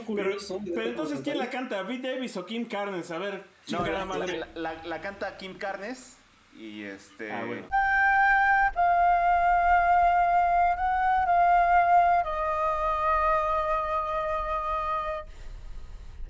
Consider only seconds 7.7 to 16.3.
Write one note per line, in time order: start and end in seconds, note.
7.70 8.71 G5
8.75 10.76 F5
10.76 11.25 F#5
11.25 12.23 F5
12.23 15.26 D#5